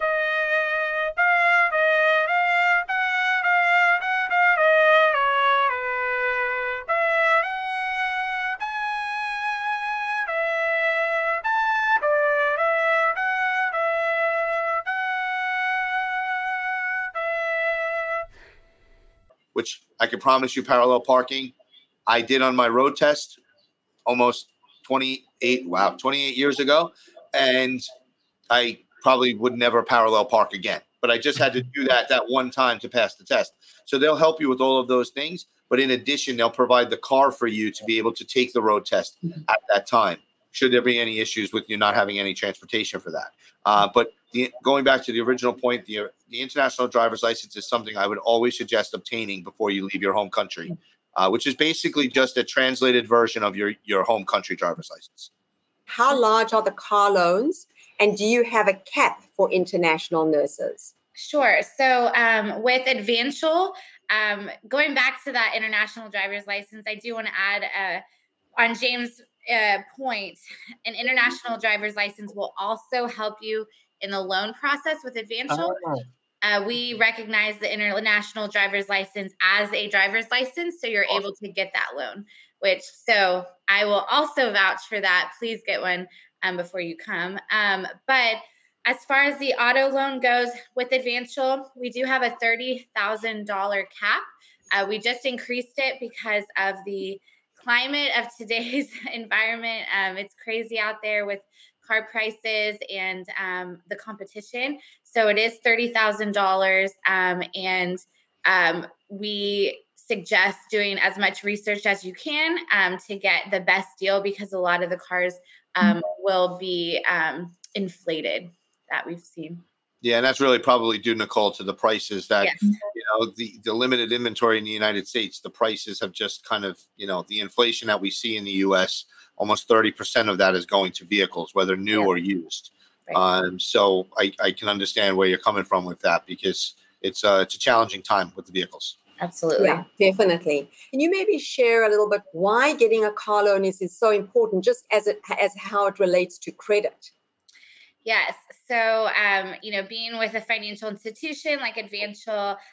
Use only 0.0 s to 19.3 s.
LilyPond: \new Staff \with { instrumentName = "trumpet" } { \time 4/4 \tempo 4 = 105 dis''2 f''4 dis''4 | f''4 fis''4 f''4 fis''8 f''8 | dis''4 cis''4 b'2 | e''4 fis''2 gis''4~ |
gis''2 e''2 | a''4 d''4 e''4 fis''4 | e''2 fis''2~ | fis''2 e''2 | }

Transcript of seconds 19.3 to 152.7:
which I can promise you parallel parking I did on my road test almost 28, wow, 28 years ago. And I probably would never parallel park again. But I just had to do that that one time to pass the test. So they'll help you with all of those things. But in addition, they'll provide the car for you to be able to take the road test at that time. Should there be any issues with you not having any transportation for that? Uh, but the, going back to the original point, the, the international driver's license is something I would always suggest obtaining before you leave your home country uh, which is basically just a translated version of your, your home country driver's license. How large are the car loans? And do you have a cap for international nurses? Sure. So um, with Advancial, um, going back to that international driver's license, I do want to add uh, on James' uh, point, an international driver's license will also help you in the loan process with Advancial. Oh. Uh, we recognize the international driver's license as a driver's license, so you're awesome. able to get that loan. Which so I will also vouch for that. Please get one um, before you come. Um, but as far as the auto loan goes with Advancial, we do have a $30,000 cap. Uh, we just increased it because of the climate of today's environment. Um, it's crazy out there with car prices and um, the competition. So it is $30,000. Um, and um, we suggest doing as much research as you can um, to get the best deal because a lot of the cars um, mm-hmm. will be um, inflated that we've seen. Yeah, and that's really probably due, Nicole, to the prices that yes. you know the the limited inventory in the United States. The prices have just kind of you know the inflation that we see in the U.S. Almost thirty percent of that is going to vehicles, whether new yeah. or used. Right. Um, so I, I can understand where you're coming from with that because it's uh, it's a challenging time with the vehicles. Absolutely. Yeah, definitely. Can you maybe share a little bit why getting a car loan is, is so important, just as it as how it relates to credit? Yes. So, um, you know, being with a financial institution like Advancial,